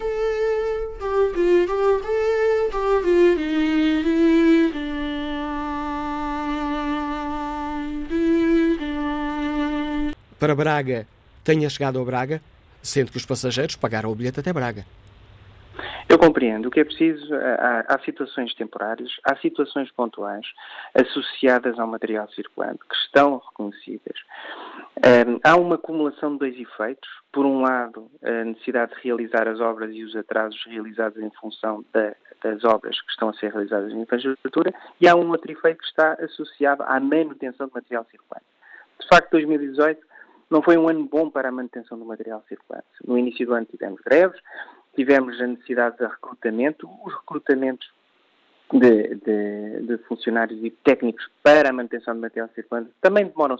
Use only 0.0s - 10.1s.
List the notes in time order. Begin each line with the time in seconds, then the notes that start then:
0.00 A4
1.00 G4
1.35 F4
1.67 G4
2.03 A4
2.72 G4
3.03 F4
3.36 D#4
4.04 E4
4.72 D4
8.10 E4
8.79 D4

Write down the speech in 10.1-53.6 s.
para Braga tenha chegado a Braga, sendo que os passageiros pagaram o bilhete até Braga? Eu compreendo. O que é preciso, há, há, situações temporárias, há situações pontuais associadas ao material circulante que estão reconhecidas. Um, há uma acumulação de dois efeitos. Por um lado, a necessidade de realizar as obras e os atrasos realizados em função da, das obras que estão a ser realizadas em infraestrutura, e há um outro efeito que está associado à manutenção do material circulante. De facto, 2018 não foi um ano bom para a manutenção do material circulante. No início do ano tivemos greves, tivemos a necessidade de recrutamento, os recrutamentos de, de, de, funcionários e técnicos para a manutenção do material circulante também demoram o